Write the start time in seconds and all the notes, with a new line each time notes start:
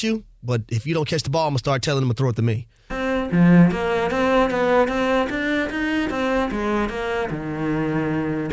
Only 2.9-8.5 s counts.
2.90 C4
3.31 F3
3.71 A#3
4.10 C4
4.50 B3
4.88 C4
5.29 D4
5.70 D#4
6.10 C4
6.51 G#3
6.89 A#3
7.30 D#3